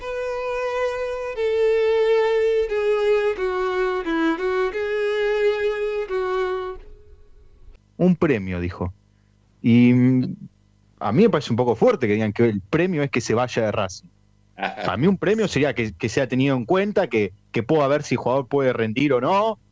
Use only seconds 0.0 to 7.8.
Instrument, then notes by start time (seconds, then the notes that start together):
violin
0.00 B4
1.35 A4
2.68 G#4
3.37 F#4
4.04 E4
4.38 F#4
4.73 G#4
6.08 F#4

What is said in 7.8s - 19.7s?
Un premio, dijo. Y mm, a mí me parece un poco fuerte que digan que el premio es que se vaya de Racing. A mí un premio sería que, que sea tenido en cuenta, que, que pueda ver si el jugador puede rendir o no.